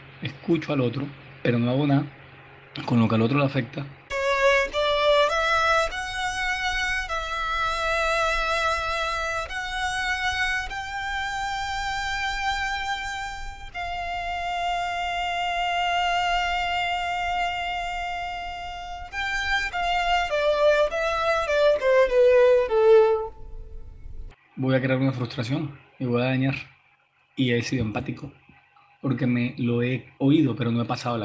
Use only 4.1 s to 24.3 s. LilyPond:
\new Staff \with { instrumentName = "violin" } { \time 4/4 \tempo 4 = 100 cis''4 d''4 e''4 fis''4~ | fis''4 e''2.~ | e''4 fis''2 g''4~ | g''1 |
f''1~ | f''1~ | f''4 g''4 f''4 d''4 | e''4 d''8 c''8 b'4 a'4 | }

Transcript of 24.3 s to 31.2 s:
voy a crear una frustración y voy a dañar. Y he sido empático, porque me lo he oído, pero no he pasado a la